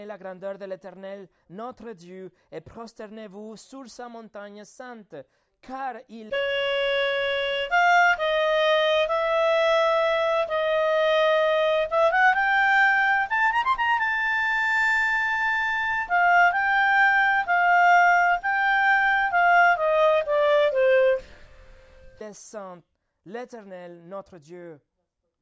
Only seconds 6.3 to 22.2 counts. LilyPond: \new Staff \with { instrumentName = "clarinet" } { \time 4/4 \tempo 4 = 129 cis''2. f''4 | dis''2 e''2~ | e''4 dis''2. | e''8 fis''8 g''2 a''8 ais''16 c'''16 |
ais''8 a''2.~ a''8~ | a''4 f''4 g''2 | f''2 g''2 | f''4 dis''4 d''4 c''4 | }